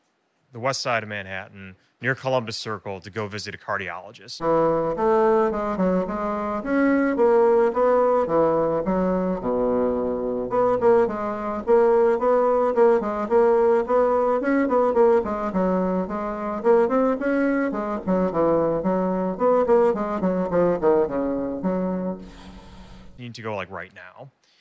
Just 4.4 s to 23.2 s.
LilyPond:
\new Staff \with { instrumentName = "bassoon" } { \time 4/4 \tempo 4 = 108 e4 a4 gis8 fis8 gis4 | cis'4 ais4 b4 e4 | fis4 b,2 b8 ais8 | gis4 ais4 b4 ais8 gis8 |
ais4 b4 cis'8 b8 ais8 gis8 | fis4 gis4 ais8 c'8 cis'4 | gis8 fis8 e4 fis4 b8 ais8 | gis8 fis8 f8 dis8 cis4 fis4 | }